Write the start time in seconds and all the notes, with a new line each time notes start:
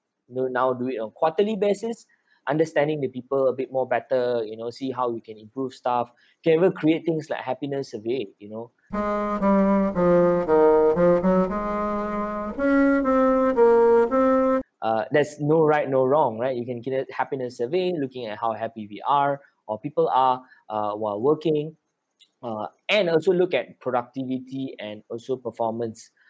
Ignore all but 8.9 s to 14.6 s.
8.93 G#3
9.40 G3
9.94 F3
10.46 D#3
10.94 F3
11.22 F#3
11.49 G#3
12.57 C#4
13.03 C4
13.55 A#3
14.10 C4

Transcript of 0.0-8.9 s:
you know now do it on quarterly basis understanding the people a bit more better you know see how we can improve stuff can even create things like happiness survey you know